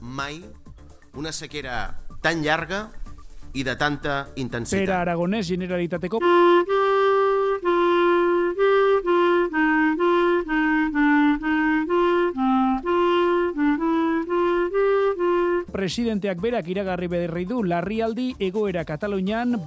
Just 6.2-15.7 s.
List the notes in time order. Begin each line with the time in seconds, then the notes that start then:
6.20 F4
6.66 G4
7.62 F4
8.55 G4
9.02 F4
9.49 D#4
9.96 F4
10.44 D#4
10.91 D4
11.38 D#4
11.86 F4
12.33 C4
12.83 F4
13.53 D4
13.77 E4
14.26 F4
14.70 G4
15.15 F4